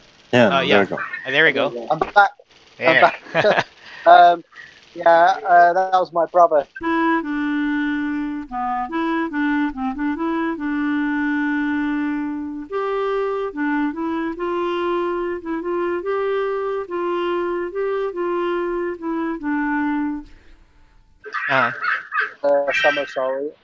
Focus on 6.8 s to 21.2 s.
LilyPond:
\new Staff \with { instrumentName = "clarinet" } { \time 4/4 \tempo 4 = 143 e'4 d'2. | b4 e'4 d'4 c'8 d'8 | e'4 d'2.~ | d'2 g'2 |
d'4 e'4 f'2~ | f'8 e'8 f'4 g'2 | f'2 g'4 f'4~ | f'4 e'4 d'2 | }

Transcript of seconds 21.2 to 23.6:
uh, uh, summer sorry.